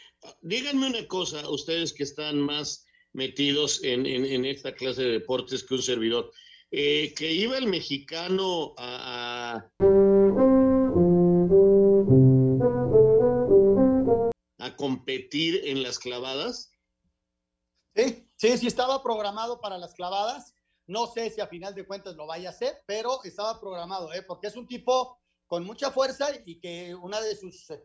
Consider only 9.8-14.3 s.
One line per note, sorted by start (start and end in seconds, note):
9.80 10.35 G3
10.36 10.93 C4
10.94 11.49 F3
11.49 12.05 G3
12.08 12.59 C3
12.59 12.88 B3
12.91 13.19 A3
13.19 13.47 B3
13.48 13.76 G3
13.76 14.04 C4
14.07 14.32 A#3